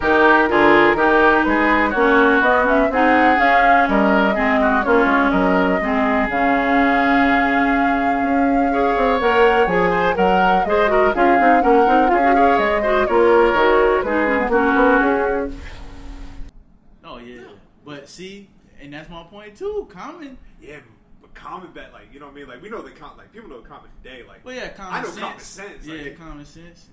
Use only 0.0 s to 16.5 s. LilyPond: <<
  \new Staff \with { instrumentName = "flute" } { \time 4/4 \tempo 4 = 124 ais'2. b'4 | cis''4 dis''8 e''8 fis''4 f''4 | dis''2 cis''4 dis''4~ | dis''4 f''2.~ |
f''2. fis''4 | gis''4 fis''4 dis''4 f''4 | fis''4 f''4 dis''4 cis''4~ | cis''4 b'4 ais'4 gis'4 | }
  \new Staff \with { instrumentName = "oboe" } { \time 4/4 g'4 gis'4 g'4 gis'4 | fis'2 gis'2 | ais'4 gis'8 fis'8 f'4 ais'4 | gis'1~ |
gis'2 cis''2~ | cis''8 c''8 ais'4 c''8 ais'8 gis'4 | ais'4 gis'8 cis''4 c''8 ais'4~ | ais'4 gis'4 fis'2 | }
  \new Staff \with { instrumentName = "clarinet" } { \time 4/4 dis'4 f'4 dis'2 | cis'4 b8 cis'8 dis'4 cis'4~ | cis'4 c'4 cis'2 | c'4 cis'2.~ |
cis'2 gis'4 ais'4 | gis'4 ais'4 gis'8 fis'8 f'8 dis'8 | cis'8 dis'8 f'16 fis'16 gis'4 fis'8 f'4 | fis'4 dis'8 cis'16 b16 cis'2 | }
  \new Staff \with { instrumentName = "bassoon" } { \time 4/4 dis4 d4 dis4 gis4 | ais4 b4 c'4 cis'4 | g4 gis4 ais8 gis8 fis4 | gis4 cis2.~ |
cis4 cis'4. c'8 ais4 | f4 fis4 gis4 cis'8 c'8 | ais8 c'8 cis'4 gis4 ais4 | dis4 gis4 ais8 b8 cis'4 | }
>>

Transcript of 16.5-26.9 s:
Oh yeah, but see, and that's my point too. Common, Yeah, but Common bet like you know what I mean. Like we know the com like people know Common today. Like well yeah, common I know sense. Common Sense. Yeah, common sense.